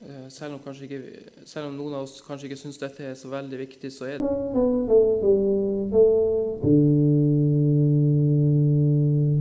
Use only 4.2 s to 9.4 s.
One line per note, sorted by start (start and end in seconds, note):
4.20 4.54 C#4
4.54 4.88 B3
4.88 5.22 A3
5.22 5.92 G3
5.92 6.61 A3
6.63 9.40 D3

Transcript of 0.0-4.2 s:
selv om, ikke, selv om, noen av oss kanskje ikke syns dette er så veldig viktig, så er